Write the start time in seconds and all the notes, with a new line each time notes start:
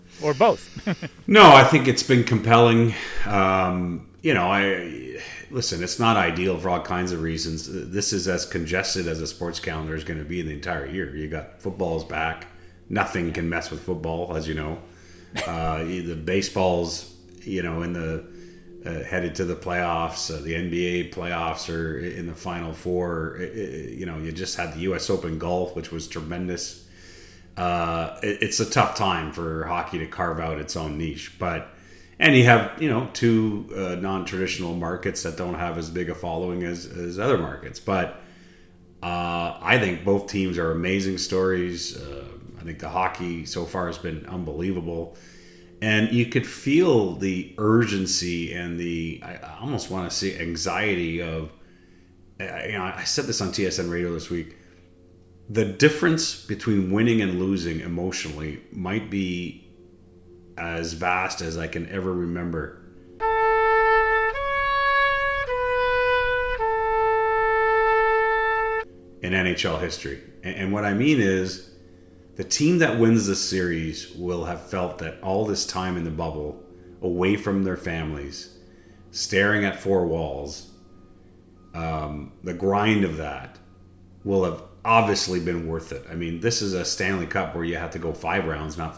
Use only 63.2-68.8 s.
63.20 A4
64.33 C#5
65.46 B4
66.58 A4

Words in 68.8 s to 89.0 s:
in NHL history. And what I mean is, the team that wins this series will have felt that all this time in the bubble away from their families, staring at four walls, um, the grind of that will have obviously been worth it. I mean, this is a Stanley Cup where you have to go five rounds, not